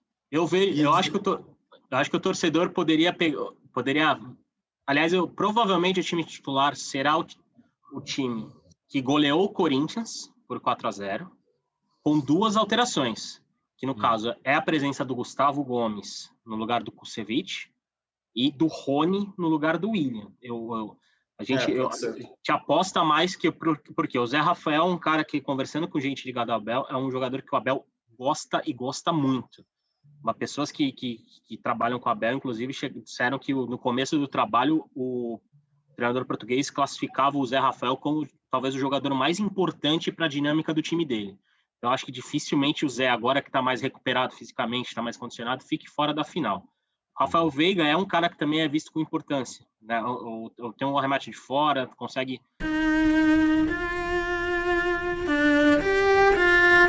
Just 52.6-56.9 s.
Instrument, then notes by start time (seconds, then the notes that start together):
cello
52.60 D#4
53.68 F4
55.26 D4
55.81 G4
56.35 F4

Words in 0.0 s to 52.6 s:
eu vejo, eu acho que o, eu acho que o torcedor poderia pegar, poderia, aliás, eu provavelmente o time titular será o, o time que goleou o Corinthians por 4 a 0, com duas alterações, que no hum. caso é a presença do Gustavo Gomes no lugar do Kusevich e do Rony no lugar do William. Eu, eu a gente, é, eu, te aposta mais que porque o Zé Rafael é um cara que conversando com gente ligada ao Abel é um jogador que o Abel gosta e gosta muito. Uma pessoas que, que, que trabalham com a Bel, inclusive, disseram que no começo do trabalho o treinador português classificava o Zé Rafael como talvez o jogador mais importante para a dinâmica do time dele. Eu acho que dificilmente o Zé, agora que está mais recuperado fisicamente, está mais condicionado, fique fora da final. Rafael Veiga é um cara que também é visto com importância. Né? Tem um arremate de fora, consegue